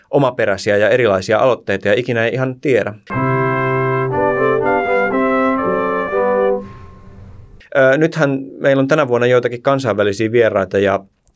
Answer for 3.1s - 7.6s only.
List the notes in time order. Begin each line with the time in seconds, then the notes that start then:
3.10 C3 E4 G4 C5
4.10 B3 D4 D5
4.35 A3 C4
4.59 B3 D4 F5
4.84 G3 B3
5.11 C4 E5
5.57 A4 D5
5.65 F#3
6.10 G3 B3 G4